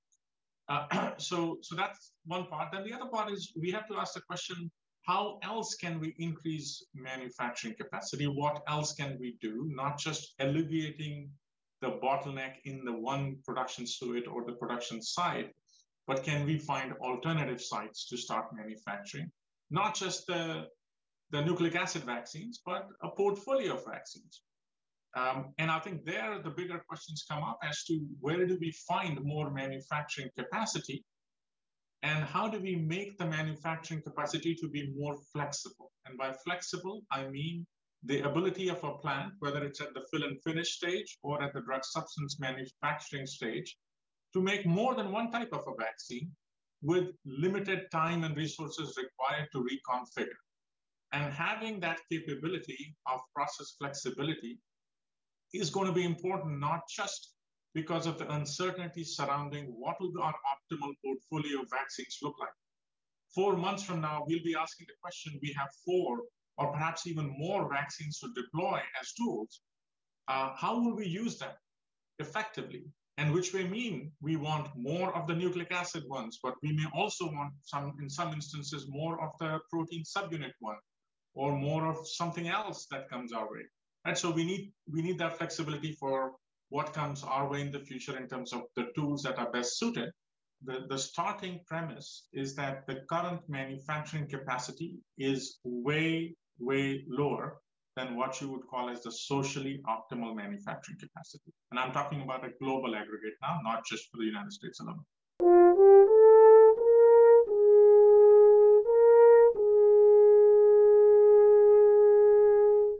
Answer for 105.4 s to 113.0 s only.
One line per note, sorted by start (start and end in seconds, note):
105.40 105.74 F4
105.74 106.06 G4
106.06 106.75 A4
106.77 107.46 A#4
107.47 108.84 G#4
108.84 109.53 A#4
109.55 113.00 G#4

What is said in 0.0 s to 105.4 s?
Uh, so, so that's one part. Then the other part is we have to ask the question, how else can we increase manufacturing capacity? What else can we do? Not just alleviating the bottleneck in the one production suite or the production site, but can we find alternative sites to start manufacturing? Not just the, the nucleic acid vaccines, but a portfolio of vaccines. Um, and I think there the bigger questions come up as to where do we find more manufacturing capacity and how do we make the manufacturing capacity to be more flexible? And by flexible, I mean the ability of a plant, whether it's at the fill and finish stage or at the drug substance manufacturing stage, to make more than one type of a vaccine with limited time and resources required to reconfigure. And having that capability of process flexibility is going to be important, not just because of the uncertainty surrounding what will our optimal portfolio of vaccines look like. Four months from now, we'll be asking the question, we have four or perhaps even more vaccines to deploy as tools, uh, how will we use them effectively? And which may mean we want more of the nucleic acid ones, but we may also want some, in some instances, more of the protein subunit one, or more of something else that comes our way. Right? So we need we need that flexibility for what comes our way in the future in terms of the tools that are best suited. The, the starting premise is that the current manufacturing capacity is way way lower than what you would call as the socially optimal manufacturing capacity. And I'm talking about a global aggregate now, not just for the United States alone.